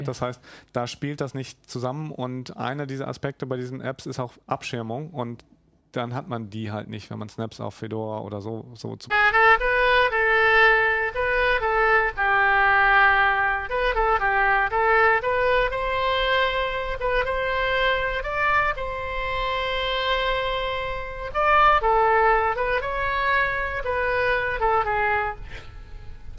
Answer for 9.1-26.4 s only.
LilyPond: \new Staff \with { instrumentName = "oboe" } { \time 4/4 \tempo 4 = 118 gis'8 a'8 b'4 a'2 | b'4 a'4 g'2~ | g'4 b'8 a'8 g'4 a'4 | b'4 c''2~ c''8 b'8 |
c''2 d''4 c''4~ | c''1 | d''4 a'4. b'8 cis''4~ | cis''4 b'4. a'8 gis'4 | }